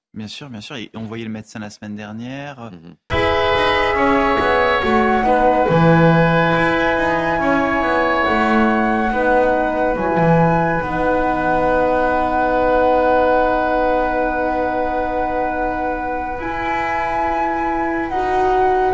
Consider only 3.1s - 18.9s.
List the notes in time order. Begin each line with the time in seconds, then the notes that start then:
3.10 E4 G#4 B4 E5
3.55 D#4
3.94 C#4 C#5
4.39 B3
4.81 A3 F#4 F#5
5.23 B3 D#4 B4
5.67 E3 E4 G#5
6.56 E4
6.96 D#4
7.39 C#4 C#5
7.82 B3
8.24 A3 F#5
9.10 B3 D#4 B4
9.95 F#3 E4 G#5
10.17 E3
10.79 B3 D#4 F#5
16.38 E4 G#5
18.09 D#4 F#4 F#5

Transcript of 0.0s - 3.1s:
Bien sûr, bien sûr. Et on voyait le médecin la semaine dernière, mhm.